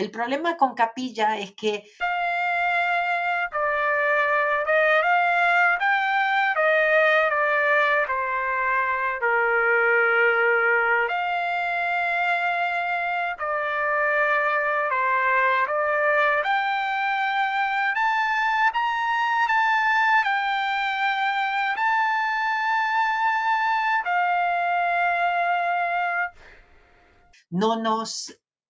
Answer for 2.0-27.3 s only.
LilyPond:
\new Staff \with { instrumentName = "trumpet" } { \time 4/4 \tempo 4 = 79 f''2 d''4. dis''8 | f''4 g''4 dis''4 d''4 | c''4. ais'2~ ais'8 | f''2. d''4~ |
d''4 c''4 d''4 g''4~ | g''4 a''4 ais''4 a''4 | g''2 a''2~ | a''4 f''2. | }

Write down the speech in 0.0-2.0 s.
El problema con capilla es que